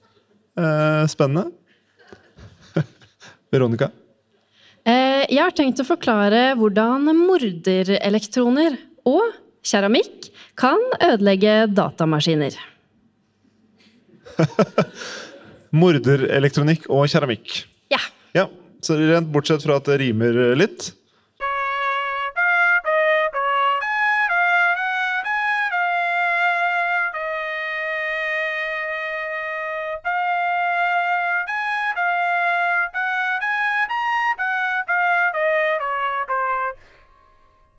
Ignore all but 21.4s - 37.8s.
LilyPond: \new Staff \with { instrumentName = "trumpet" } { \time 4/4 \tempo 4 = 125 cis''2 f''4 dis''4 | cis''4 gis''4 f''4 fis''4 | gis''4 f''2. | dis''1~ |
dis''2 f''2~ | f''4 gis''4 f''2 | fis''4 gis''4 ais''4 fis''4 | f''4 dis''4 cis''4 c''4 | }